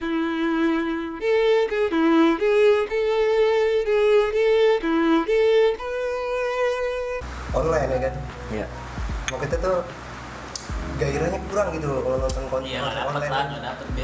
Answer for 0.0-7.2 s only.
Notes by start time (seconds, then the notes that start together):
0.00 E4
1.20 A4
1.69 G#4
1.91 E4
2.39 G#4
2.89 A4
3.85 G#4
4.32 A4
4.82 E4
5.26 A4
5.78 B4